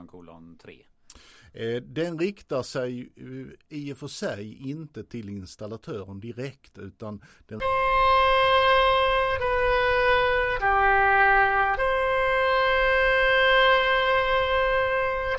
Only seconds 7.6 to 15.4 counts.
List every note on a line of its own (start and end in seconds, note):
7.60 9.39 C5
9.39 10.59 B4
10.59 11.77 G4
11.77 15.37 C5